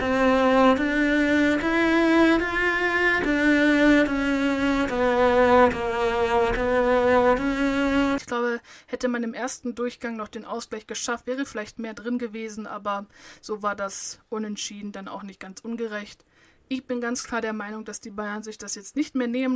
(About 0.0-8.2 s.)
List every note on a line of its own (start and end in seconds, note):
0.00 0.77 C4
0.77 1.59 D4
1.61 2.40 E4
2.40 3.22 F4
3.24 4.06 D4
4.06 4.88 C#4
4.89 5.71 B3
5.71 6.53 A#3
6.56 7.37 B3
7.37 8.18 C#4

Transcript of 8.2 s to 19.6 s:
Ich glaube, hätte man im ersten Durchgang noch den Ausgleich geschafft, wäre vielleicht mehr drin gewesen, aber so war das Unentschieden dann auch nicht ganz ungerecht. Ich bin ganz klar der Meinung, dass die Bayern sich das jetzt nicht mehr nehmen